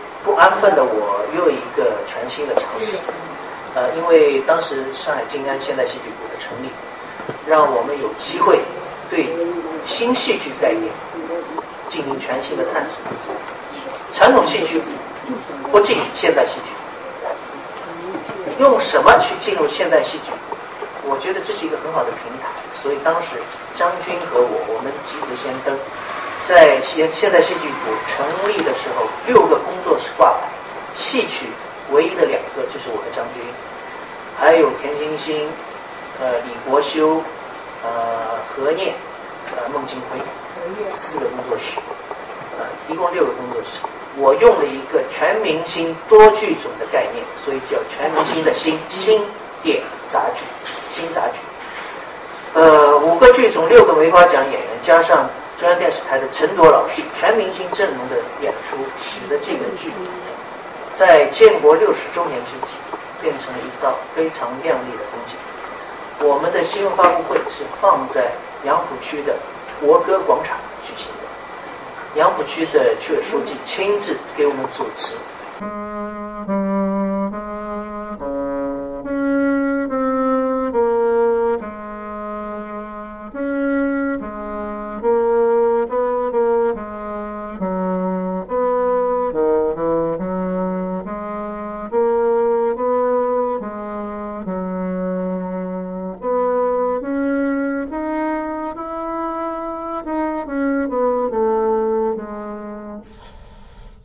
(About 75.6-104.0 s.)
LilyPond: \new Staff \with { instrumentName = "bassoon" } { \time 4/4 \tempo 4 = 70 gis4 g4 gis4 cis4 | cis'4 c'4 ais4 gis4~ | gis4 cis'4 gis4 ais4 | b8 ais8 gis4 fis4 b4 |
dis8 e8 fis4 gis4 ais4 | b4 gis4 fis2 | b4 cis'4 dis'4 e'4~ | e'8 dis'8 cis'8 b8 a4 gis4 | }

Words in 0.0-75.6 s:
不安分的我又一个全新的尝试。呃，因为当时上海静安现代戏剧部的成立。让我们有机会对新戏剧概念进行全新的探索。传统戏剧不进现代戏剧，用什么去进入现代戏剧？我觉得这是一个很好的平台。所以当时张军和我，我们吉普先登，在现现代戏剧部成立的时候，六个工作室挂牌，戏曲唯一的两个就是我和张军，还有田金星。呃，李国修，呃，何念，呃，孟京辉，四个工作室，呃，一共六个工作室。我用了一个全明星多剧种的概念，所以叫全明星的新新点杂剧，新杂剧。呃，五个剧种，六个梅花奖演员，加上中央电视台的陈铎老师全明星阵容的演出，使得这个剧在建国六十周年之际，变成了一道非常亮丽的风景。我们的新闻发布会是放在杨浦区的国歌广场杨浦区的区委书记亲自给我们主持